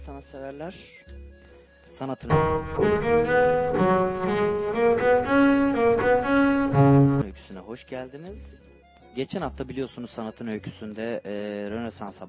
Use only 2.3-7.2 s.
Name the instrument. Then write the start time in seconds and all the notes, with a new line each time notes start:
double bass
2.30 D#3
2.82 G#3
3.02 A#3
3.25 B3
3.77 F#3
4.26 G#3
4.73 A#3
4.99 B3
5.24 C#4
5.74 A#3
6.01 B3
6.23 C#4
6.73 C#3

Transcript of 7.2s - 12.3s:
öyküsüne hoş geldiniz. Geçen hafta biliyorsunuz sanatın öyküsünde e, Rönesans'a